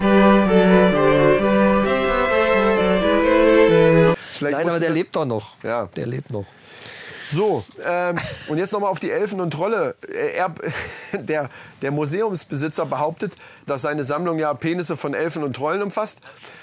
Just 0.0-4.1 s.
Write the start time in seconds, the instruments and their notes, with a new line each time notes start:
0.00 cello G3, viola G4, violin B4 D5
0.45 cello F#3, viola A4, violin A4
0.69 violin B4
0.91 cello D3, viola G4, violin C5
1.16 viola F#4
1.38 cello G3, viola G4, violin B4
1.85 cello C4, violin C5 E5
2.08 cello B3
2.29 cello A3, viola A4
2.53 cello G3
2.76 cello F#3, violin D5
2.99 cello G#3, viola E4, violin B4
3.22 cello A3, violin C5
3.45 violin A4
3.67 cello E3, violin B4
3.92 violin G#4
4.06 viola D4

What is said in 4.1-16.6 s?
vielleicht Nein, aber der lebt doch noch. Ja. Der lebt noch. So, ähm, und jetzt nochmal auf die Elfen und Trolle. Er, der, der Museumsbesitzer behauptet, dass seine Sammlung ja Penisse von Elfen und Trollen umfasst.